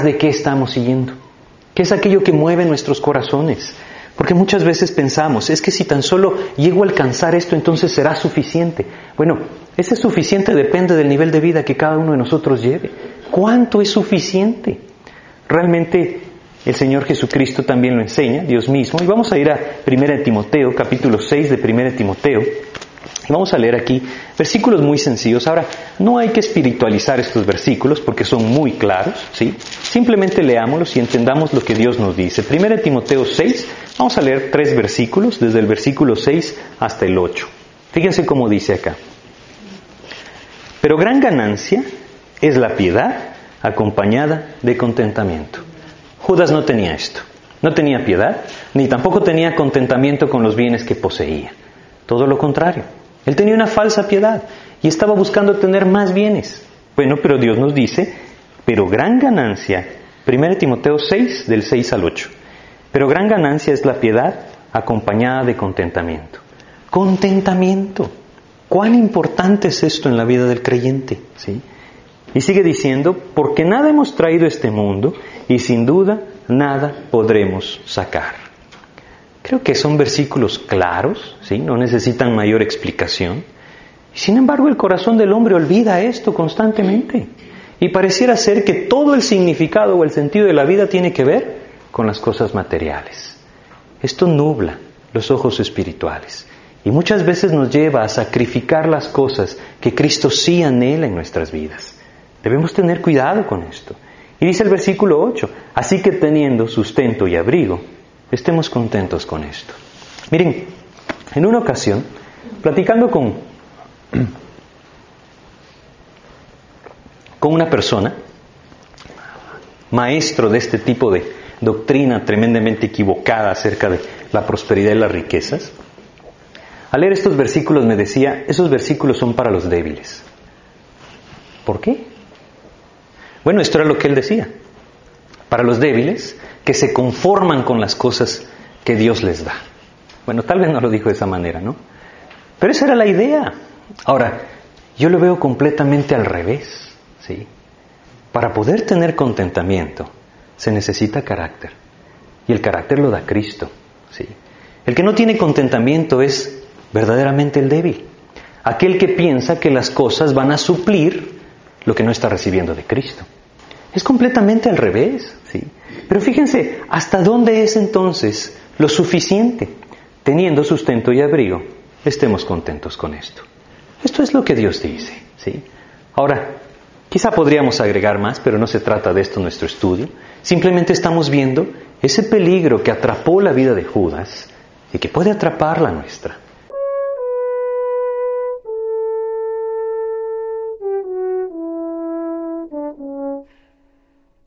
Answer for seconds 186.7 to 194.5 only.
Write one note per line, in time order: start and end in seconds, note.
186.70 187.16 C#5
187.16 188.60 B4
188.64 190.80 A4
190.80 191.03 G4
191.03 191.49 F#4
191.49 192.69 E4
192.71 192.95 D4
192.97 193.45 C#4